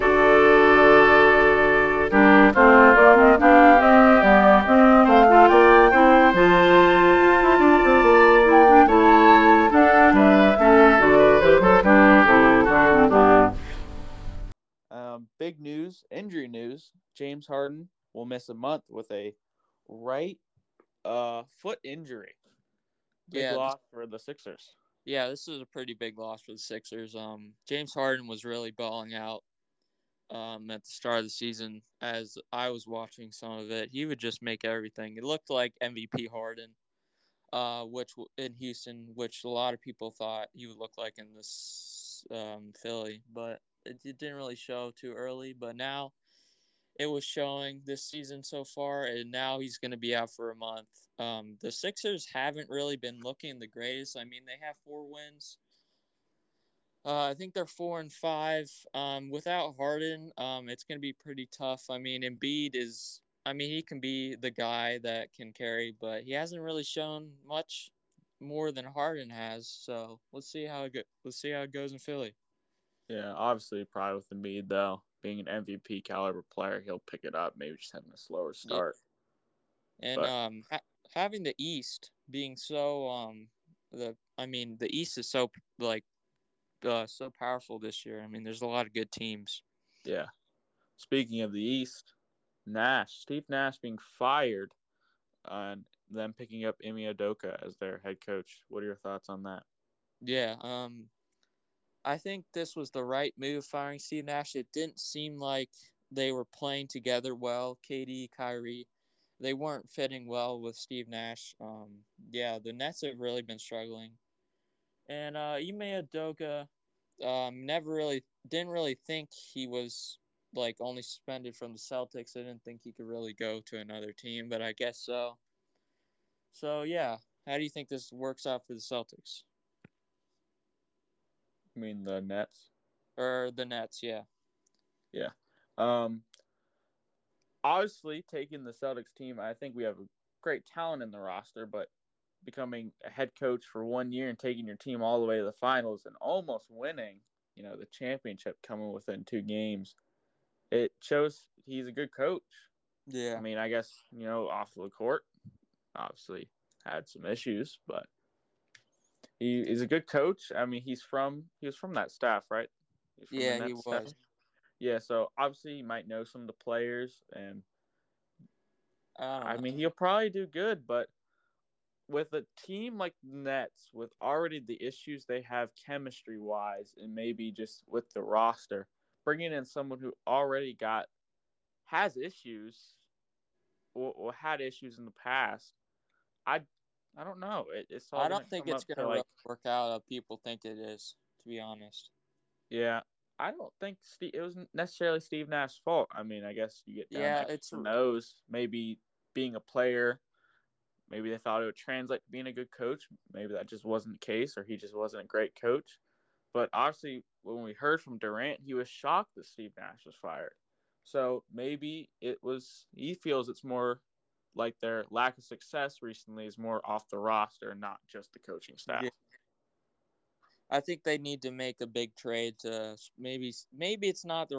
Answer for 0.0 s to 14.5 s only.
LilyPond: <<
  \new Staff \with { instrumentName = "flute" } { \time 4/4 \tempo 4 = 142 d''1~ | d''4 ais'4 c''4 d''8 dis''8 | f''4 dis''4 d''4 dis''4 | f''4 g''2 a''4~ |
a''1 | g''4 a''2 fis''4 | e''2 d''4 c''4 | b'4 a'2 g'4 | }
  \new Staff \with { instrumentName = "oboe" } { \time 4/4 a'1~ | a'4 g'4 f'2 | g'1 | c''8 a'8 d''4 c''2~ |
c''2 d''2~ | d''4 cis''2 a'4 | b'4 a'4. b'4 a'8 | g'2 fis'4 d'4 | }
  \new Staff \with { instrumentName = "clarinet" } { \time 4/4 fis'1~ | fis'4 d'4 c'4 ais8 c'8 | d'4 c'4 b4 c'4~ | c'8 f'4. e'4 f'4~ |
f'1 | e'8 d'8 e'2 d'4~ | d'4 cis'4 fis'4 g'8 a'8 | d'4 e'4 d'8 c'8 b4 | }
  \new Staff \with { instrumentName = "bassoon" } { \time 4/4 d1~ | d4 g4 a4 ais4 | b4 c'4 g4 c'4 | a4 ais4 c'4 f4~ |
f4 f'8 e'8 d'8 c'8 ais4~ | ais4 a2 d'4 | g4 a4 d4 e8 fis8 | g4 c4 d4 g,4 | }
>>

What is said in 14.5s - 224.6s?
Um, big news, injury news. James Harden will miss a month with a right uh, foot injury. Big yeah, loss this, for the Sixers. Yeah, this is a pretty big loss for the Sixers. Um, James Harden was really balling out um, at the start of the season, as I was watching some of it, he would just make everything. It looked like MVP Harden, uh, which in Houston, which a lot of people thought he would look like in this um, Philly, but it, it didn't really show too early. But now it was showing this season so far, and now he's going to be out for a month. Um, the Sixers haven't really been looking the greatest. I mean, they have four wins uh, I think they're four and five. Um, without Harden, um, it's going to be pretty tough. I mean, Embiid is. I mean, he can be the guy that can carry, but he hasn't really shown much more than Harden has. So let's see how it go- let's see how it goes in Philly. Yeah, obviously, probably with Embiid though, being an MVP caliber player, he'll pick it up. Maybe just having a slower start. Yeah. And but... um, ha- having the East being so um, the I mean, the East is so like uh, so powerful this year. I mean, there's a lot of good teams. Yeah. Speaking of the East, Nash, Steve Nash being fired and them picking up Ime Udoka as their head coach. What are your thoughts on that? Yeah, um, I think this was the right move firing Steve Nash. It didn't seem like they were playing together well. KD, Kyrie, they weren't fitting well with Steve Nash. Um, yeah, the Nets have really been struggling. And uh, Ime Udoka, um, never really didn't really think he was like only suspended from the Celtics. I didn't think he could really go to another team, but I guess so. So yeah, how do you think this works out for the Celtics? I mean the Nets or the Nets? Yeah, yeah. Um, obviously, taking the Celtics team, I think we have a great talent in the roster, but becoming a head coach for one year and taking your team all the way to the finals and almost winning, you know, the championship coming within two games, it shows he's a good coach. Yeah. I mean, I guess, you know, off the court, obviously had some issues, but he is a good coach. I mean, he's from he was from that staff, right? Yeah, he was. Yeah, so obviously you might know some of the players, and I, I mean he'll probably do good, but with a team like Nets, with already the issues they have chemistry wise, and maybe just with the roster, bringing in someone who already got has issues or, or had issues in the past, I I don't know. It, it's I don't think it's gonna like, work out how people think it is. To be honest. Yeah, I don't think Steve, it was necessarily Steve Nash's fault. I mean, I guess you get yeah, it's who knows. Maybe being a player, maybe they thought it would translate to being a good coach. Maybe that just wasn't the case, or he just wasn't a great coach. But obviously, when we heard from Durant, he was shocked that Steve Nash was fired. So maybe it was he feels it's more like their lack of success recently is more off the roster, not just the coaching staff. Yeah. I think they need to make a big trade to maybe maybe it's not the